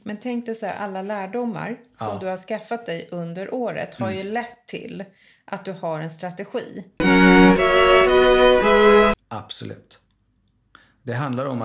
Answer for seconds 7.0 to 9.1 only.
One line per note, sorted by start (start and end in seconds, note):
7.00 7.55 F#3
7.00 7.55 C#4
7.00 7.56 A#4
7.00 7.53 F#5
7.55 8.04 A#3
7.55 8.61 F#4
7.55 8.09 C#5
7.55 8.07 E5
8.04 8.57 B3
8.04 9.14 B4
8.04 8.60 D#5
8.61 9.14 G#3
8.61 9.14 G#4
8.61 9.14 E5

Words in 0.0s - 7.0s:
Men tänk dig så här, alla lärdomar som ja. du har skaffat dig under året har mm. ju lett till att du har en strategi.